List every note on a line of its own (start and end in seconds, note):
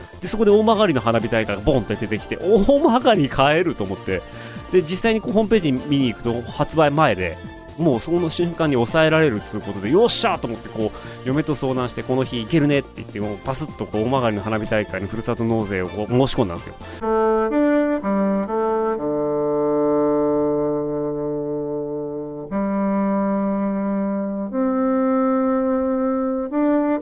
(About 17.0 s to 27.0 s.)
17.01 17.50 A3
17.50 18.00 D4
18.02 18.47 G3
18.47 18.96 A3
18.96 22.46 D3
22.50 24.50 G3
24.50 26.50 C4
26.50 27.00 D4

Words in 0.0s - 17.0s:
で、そこで大曲の花火大会がボンって出てきて、大曲に買えると思って、で、実際にこうホームページ見に行くと発売前で、もうその瞬間に抑えられるっていうことでよっしゃーと思ってこう嫁と相談してこの日行けるねって言ってもうパスッとこう大曲の花火大会のふるさと納税をこう申し込んだんですよ